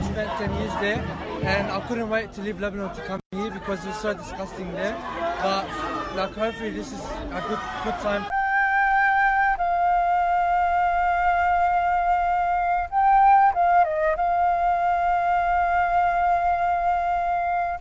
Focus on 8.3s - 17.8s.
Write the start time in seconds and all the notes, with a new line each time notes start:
8.30 G5
9.57 F5
12.89 G5
13.53 F5
13.84 D#5
14.16 F5